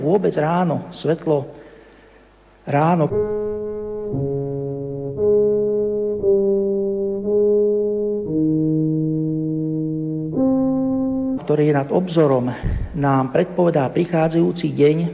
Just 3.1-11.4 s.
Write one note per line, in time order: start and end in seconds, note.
3.10 4.12 G#3
4.12 5.15 C#3
5.15 6.19 G#3
6.21 7.22 G3
7.22 8.25 G#3
8.25 10.32 D#3
10.35 11.38 C4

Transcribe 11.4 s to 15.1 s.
ktoré je nad obzorom, nám predpovedá prichádzajúci deň,